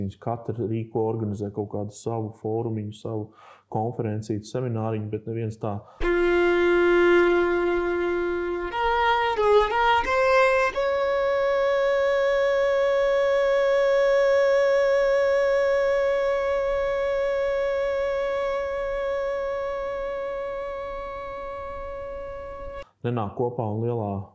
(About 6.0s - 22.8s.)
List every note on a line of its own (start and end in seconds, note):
6.02 8.71 F4
8.71 9.36 A#4
9.36 9.70 G#4
9.70 10.04 A#4
10.05 10.72 C5
10.74 22.83 C#5